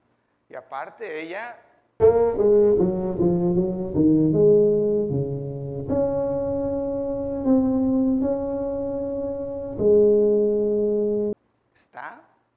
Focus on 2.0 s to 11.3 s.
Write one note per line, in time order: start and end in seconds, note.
2.00 2.37 A#3
2.37 2.76 G#3
2.79 3.18 F#3
3.19 3.55 F3
3.55 3.94 F#3
3.94 4.32 D#3
4.32 5.10 G#3
5.10 5.87 C#3
5.89 7.44 C#4
7.44 8.21 C4
8.21 9.76 C#4
9.78 11.33 G#3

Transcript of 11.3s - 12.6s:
está